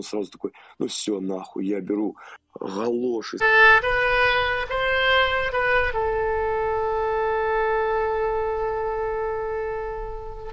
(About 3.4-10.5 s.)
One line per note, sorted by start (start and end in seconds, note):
3.40 3.81 A4
3.82 4.66 B4
4.69 5.52 C5
5.52 5.93 B4
5.93 10.53 A4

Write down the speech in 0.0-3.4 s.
сразу такой, ну все, нахуй, я беру галоши